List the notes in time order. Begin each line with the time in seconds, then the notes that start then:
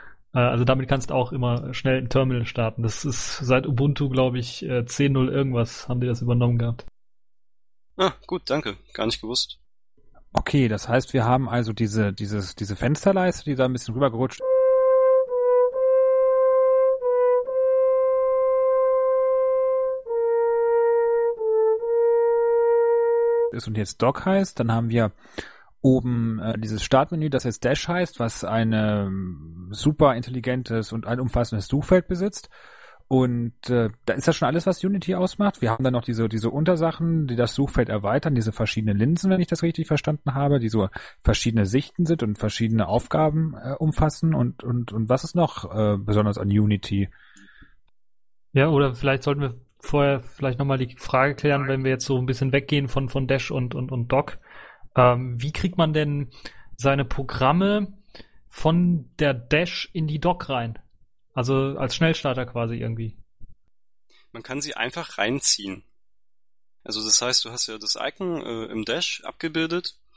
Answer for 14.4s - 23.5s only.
14.40 C5
15.27 B4
15.72 C5
17.00 B4
17.45 C5
20.06 A#4
21.37 A4
21.79 A#4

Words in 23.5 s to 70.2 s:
ist und jetzt Dock heißt. Dann haben wir oben äh, dieses Startmenü, das jetzt Dash heißt, was ein ähm, super intelligentes und ein umfassendes Suchfeld besitzt. Und äh, da ist das schon alles, was Unity ausmacht. Wir haben dann noch diese, diese Untersachen, die das Suchfeld erweitern, diese verschiedenen Linsen, wenn ich das richtig verstanden habe, die so verschiedene Sichten sind und verschiedene Aufgaben äh, umfassen. Und, und, und was ist noch äh, besonders an Unity? Ja, oder vielleicht sollten wir vorher vielleicht nochmal die Frage klären, wenn wir jetzt so ein bisschen weggehen von, von Dash und, und, und Doc. Ähm, wie kriegt man denn seine Programme von der Dash in die Dock rein? Also als Schnellstarter quasi irgendwie. Man kann sie einfach reinziehen. Also das heißt, du hast ja das Icon äh, im Dash abgebildet